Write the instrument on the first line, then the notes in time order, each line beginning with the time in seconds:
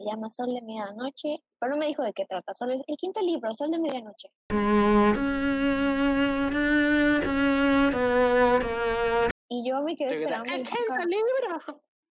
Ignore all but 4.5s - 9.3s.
cello
4.50 G#3
5.15 C#4
6.52 D4
7.24 C#4
7.92 B3
8.61 A#3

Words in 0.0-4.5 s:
llama Sol de Medianoche, pero no me dijo de qué trata, solo es el quinto libro, Sol de Medianoche.